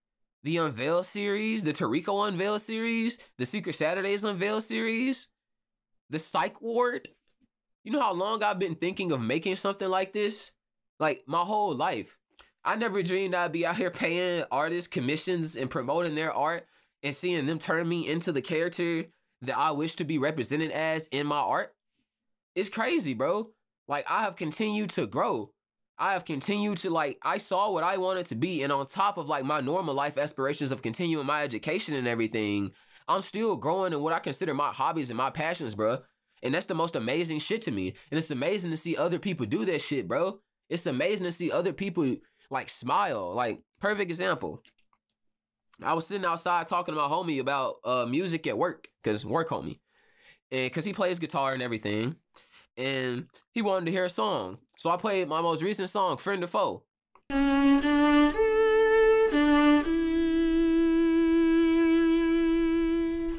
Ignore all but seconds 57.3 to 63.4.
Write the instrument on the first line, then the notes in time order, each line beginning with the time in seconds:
viola
57.30 C#4
57.82 D4
58.34 A4
59.32 D4
59.85 E4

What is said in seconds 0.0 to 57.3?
the Unveil series, the Tariko Unveil series, the Secret Saturdays Unveil series, the Psych Ward. You know how long I've been thinking of making something like this? Like my whole life. I never dreamed I'd be out here paying artists commissions and promoting their art and seeing them turn me into the character that I wish to be represented as in my art. It's crazy, bro. Like I have continued to grow. I have continued to like I saw what I wanted to be and on top of like my normal life aspirations of continuing my education and everything, I'm still growing in what I consider my hobbies and my passions, bro. And that's the most amazing shit to me. And it's amazing to see other people do that shit, bro. It's amazing to see other people like smile. Like perfect example. I was sitting outside talking to my homie about uh, music at work, cause work homie, and cause he plays guitar and everything, and he wanted to hear a song. So I played my most recent song, "Friend or Foe."